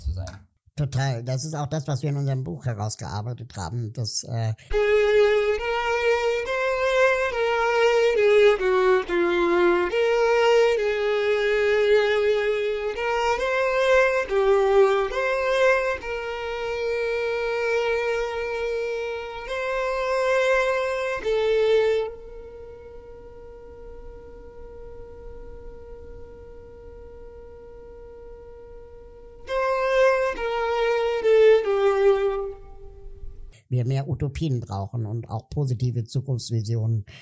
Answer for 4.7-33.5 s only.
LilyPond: \new Staff \with { instrumentName = "violin" } { \time 4/4 \tempo 4 = 69 gis'4 ais'4 c''4 ais'4 | gis'8 fis'8 f'4 ais'4 gis'4~ | gis'4. ais'8 c''4 g'4 | c''4 ais'2.~ |
ais'4 c''2 a'4 | ais'1~ | ais'1~ | ais'8 c''4 ais'4 a'8 g'4 | }